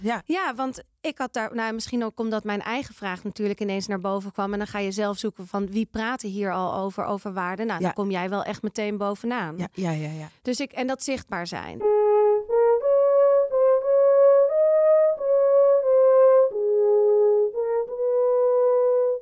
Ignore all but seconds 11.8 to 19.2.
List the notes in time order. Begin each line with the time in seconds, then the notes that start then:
11.80 G#4
12.48 A#4
12.80 C#5
13.50 C5
13.81 C#5
14.49 D#5
15.17 C#5
15.82 C5
16.51 G#4
17.53 A#4
17.87 B4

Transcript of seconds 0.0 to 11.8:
Ja. Ja, want ik had daar, nou misschien ook omdat mijn eigen vraag natuurlijk ineens naar boven kwam. En dan ga je zelf zoeken van wie praten hier al over, over waarde. Nou, Ja. dan kom jij wel echt meteen bovenaan. Ja, ja, ja, ja. Dus ik, en dat zichtbaar zijn.